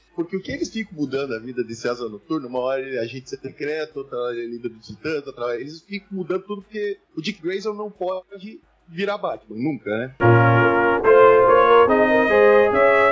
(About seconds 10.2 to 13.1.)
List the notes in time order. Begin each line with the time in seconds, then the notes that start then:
10.20 A#2 C#4 F4 A#4
10.60 A#3
11.03 A3 F4 C5
11.47 A#3 C#5
11.67 A#4
11.86 C4 D#4 G#4 D#5
12.10 A#4
12.28 G#3 G#4 C5
12.72 C#4 C#5 E5